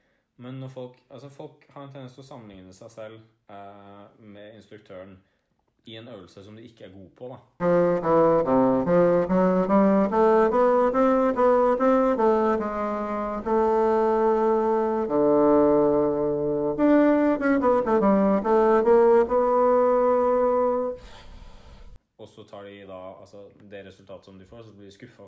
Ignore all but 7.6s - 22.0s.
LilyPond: \new Staff \with { instrumentName = "bassoon" } { \time 4/4 \tempo 4 = 144 f4 e4 c4 f4 | fis4 g4 a4 b4 | c'4 b4 c'4 a4 | gis2 a2~ |
a2 d2~ | d2 d'4. cis'8 | b8 a8 g4 a4 ais4 | b1 | }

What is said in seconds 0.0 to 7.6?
Men når folk, altså folk har en tendens til å sammenligne seg selv eh, med instruktøren i en øvelse som de ikke er gode på, da.